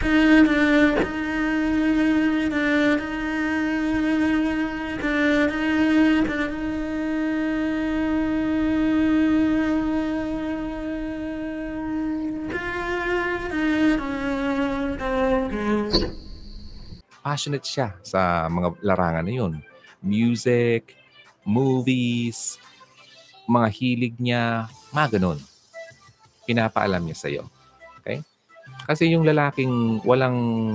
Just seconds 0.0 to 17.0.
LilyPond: \new Staff \with { instrumentName = "cello" } { \time 4/4 \tempo 4 = 120 dis'4 d'4 dis'2~ | dis'4 d'4 dis'2~ | dis'2 d'4 dis'4~ | dis'8 d'8 dis'2.~ |
dis'1~ | dis'1~ | dis'4 f'2 dis'4 | cis'2 c'4 gis4 | }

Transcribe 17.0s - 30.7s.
passionate siya sa mga larangan na yun. Music, movies, mga hilig niya, mga ganun. Pinapaalam niya sa'yo. Kasi yung lalaking walang